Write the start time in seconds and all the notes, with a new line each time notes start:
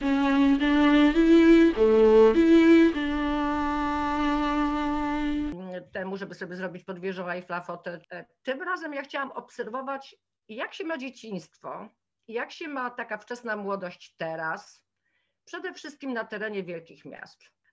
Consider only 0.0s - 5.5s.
0.01 C#4
0.60 D4
1.14 E4
1.76 A3
2.34 E4
2.93 D4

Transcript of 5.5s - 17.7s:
temu, żeby sobie zrobić pod wieżą Eiffla fotę. Tym razem ja chciałam obserwować, jak się ma dzieciństwo, jak się ma taka wczesna młodość teraz, przede wszystkim na terenie wielkich miast.